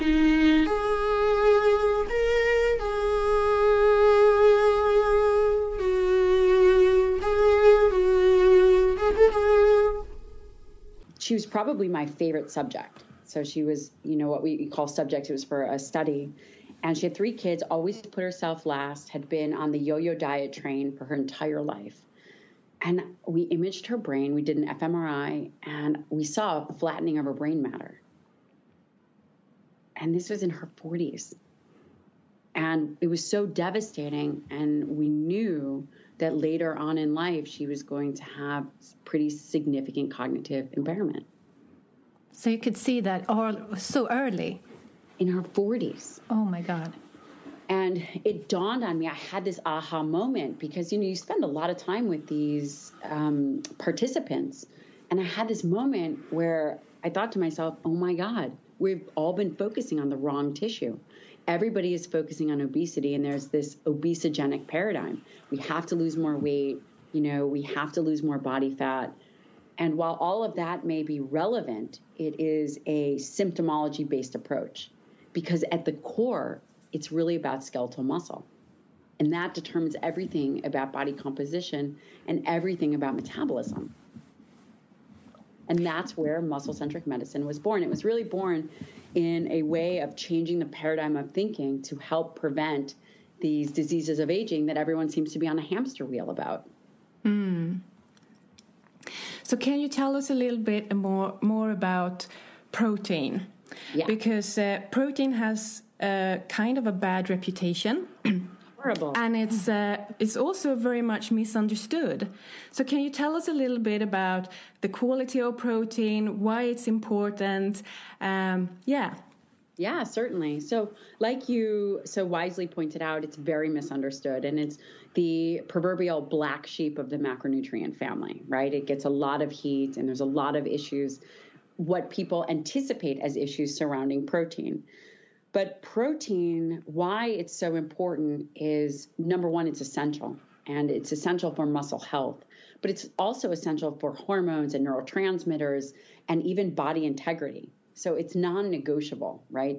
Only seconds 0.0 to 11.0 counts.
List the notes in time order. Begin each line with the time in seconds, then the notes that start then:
0.00 D#4
0.66 G#4
2.09 A#4
2.79 G#4
5.78 F#4
7.21 G#4
7.91 F#4
8.97 G#4
9.16 A4
9.31 G#4